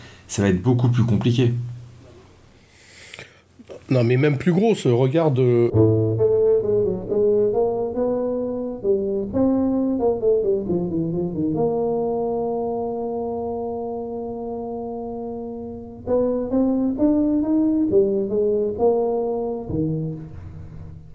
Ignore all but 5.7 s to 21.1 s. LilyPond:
\new Staff \with { instrumentName = "tuba" } { \time 4/4 \tempo 4 = 133 a,4 a4 gis8 fis8 gis4 | ais4 b2 g4 | c'4. ais8 a8 g8 f8 e8 | f8 dis8 ais2.~ |
ais1~ | ais2. b4 | c'4 d'4 dis'4 g4 | gis4 ais2 dis4 | }